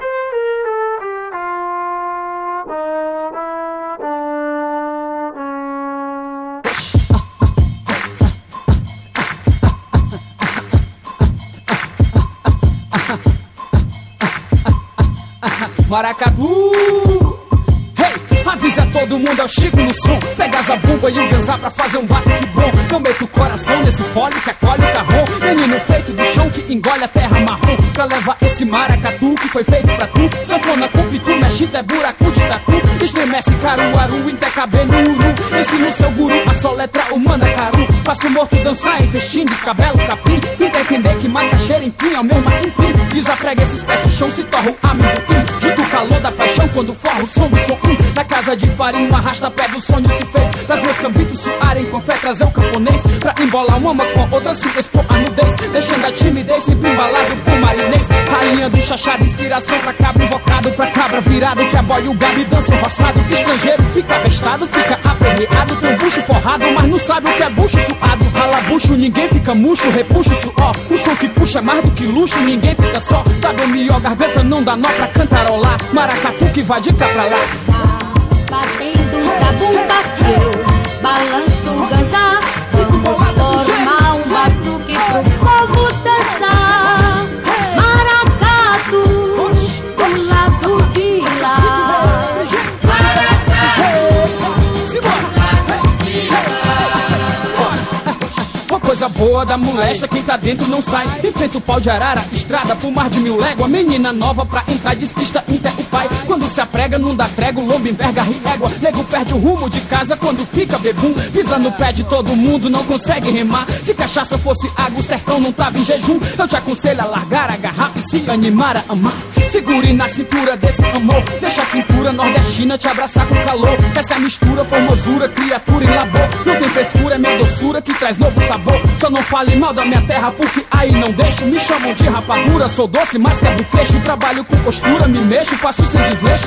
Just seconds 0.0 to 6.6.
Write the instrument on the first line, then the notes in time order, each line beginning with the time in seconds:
trombone
0.00 C5
0.32 A#4
0.65 A4
1.00 G4
1.32 F4
2.68 D#4
3.32 E4
4.00 D4
5.33 C#4